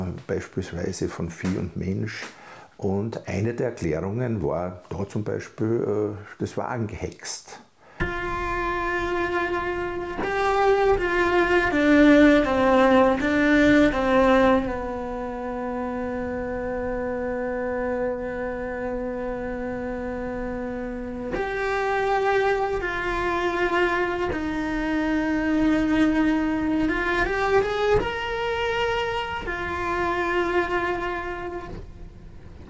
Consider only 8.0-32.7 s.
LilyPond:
\new Staff \with { instrumentName = "cello" } { \time 4/4 \tempo 4 = 81 f'2. g'4 | f'4 d'4 c'4 d'4 | c'4 b2.~ | b1~ |
b2 g'2 | f'2 dis'2~ | dis'4. f'8 g'8 gis'8 ais'4~ | ais'4 f'2. | }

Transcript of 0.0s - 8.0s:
beispielsweise von Vieh und Mensch. Und eine der Erklärungen war da zum Beispiel, äh, das war angehext.